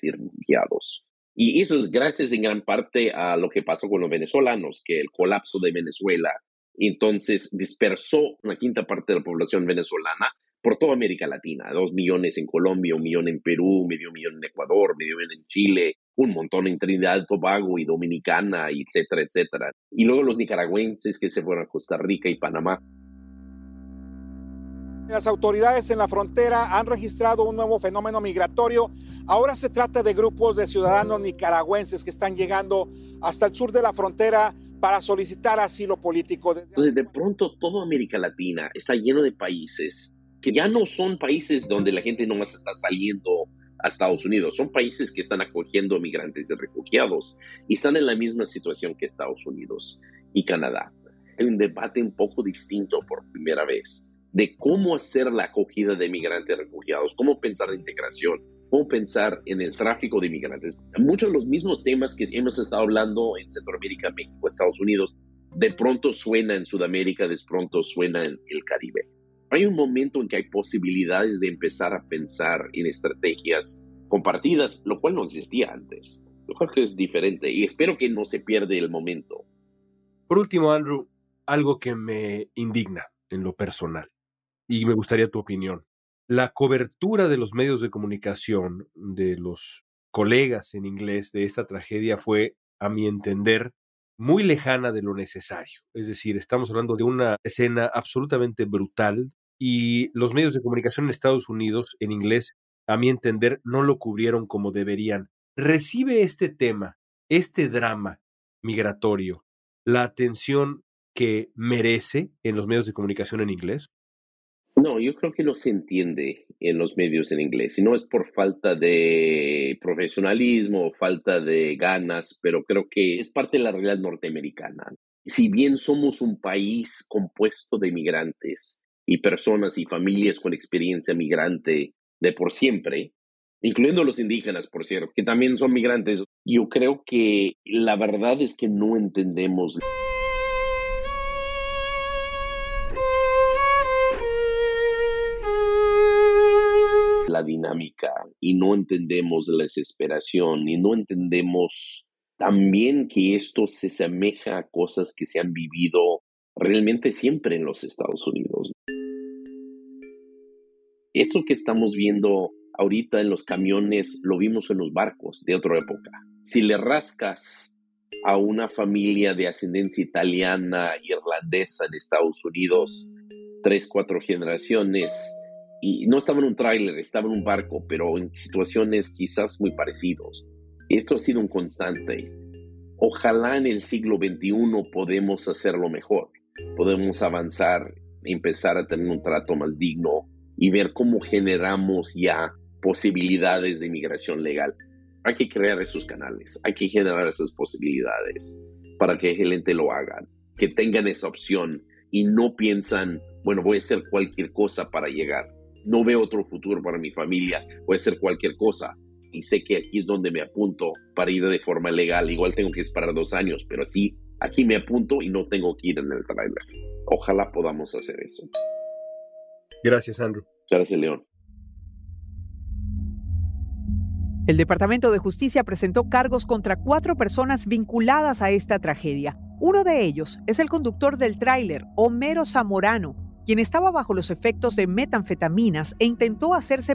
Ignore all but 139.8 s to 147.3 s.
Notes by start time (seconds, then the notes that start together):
139.81 C5
141.03 C#5
142.95 C5
143.55 C#5
143.83 C5
144.19 A#4
145.42 G#4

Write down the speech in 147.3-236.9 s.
la dinámica y no entendemos la desesperación y no entendemos también que esto se asemeja a cosas que se han vivido realmente siempre en los Estados Unidos. Eso que estamos viendo ahorita en los camiones lo vimos en los barcos de otra época. Si le rascas a una familia de ascendencia italiana, irlandesa en Estados Unidos, tres, cuatro generaciones, y no estaba en un tráiler, estaba en un barco, pero en situaciones quizás muy parecidos. Esto ha sido un constante. Ojalá en el siglo XXI podemos hacerlo mejor, podemos avanzar, empezar a tener un trato más digno y ver cómo generamos ya posibilidades de inmigración legal hay que crear esos canales, hay que generar esas posibilidades para que el gente lo haga, que tengan esa opción y no piensan, bueno, voy a hacer cualquier cosa para llegar. No veo otro futuro para mi familia, voy a hacer cualquier cosa. Y sé que aquí es donde me apunto para ir de forma legal. Igual tengo que esperar dos años, pero así aquí me apunto y no tengo que ir en el trailer. Ojalá podamos hacer eso. Gracias, Andrew. Gracias, León. El Departamento de Justicia presentó cargos contra cuatro personas vinculadas a esta tragedia. Uno de ellos es el conductor del tráiler, Homero Zamorano, quien estaba bajo los efectos de metanfetaminas e intentó hacerse